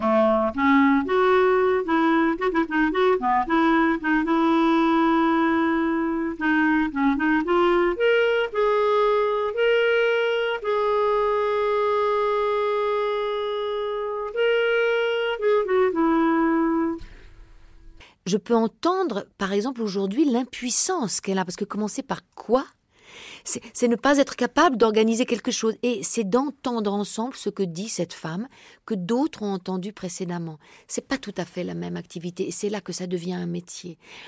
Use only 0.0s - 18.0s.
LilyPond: \new Staff \with { instrumentName = "clarinet" } { \time 4/4 \tempo 4 = 113 a4 cis'4 fis'4. e'8~ | e'8 fis'16 e'16 dis'8 fis'8 b8 e'4 dis'8 | e'1 | dis'4 cis'8 dis'8 f'4 ais'4 |
gis'2 ais'2 | gis'1~ | gis'2. ais'4~ | ais'4 gis'8 fis'8 e'2 | }